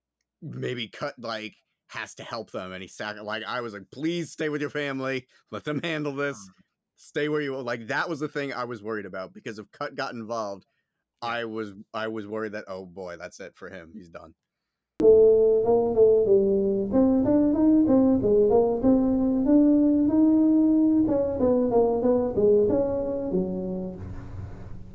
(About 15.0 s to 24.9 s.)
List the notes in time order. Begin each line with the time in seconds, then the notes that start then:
15.00 A3
15.64 A#3
15.94 A3
16.26 G3
16.92 C4
17.24 D4
17.53 D#4
17.87 C4
18.22 G#3
18.49 A#3
18.82 C4
19.45 D4
20.08 D#4
21.07 C#4
21.39 B3
21.71 A#3
22.02 B3
22.35 G#3
22.69 C#4
23.31 F#3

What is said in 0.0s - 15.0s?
maybe cut like has to help them and he sac like I was like, please stay with your family, let them handle this, stay where you are. like that was the thing I was worried about because if Cut got involved, I was I was worried that oh boy, that's it for him, he's done.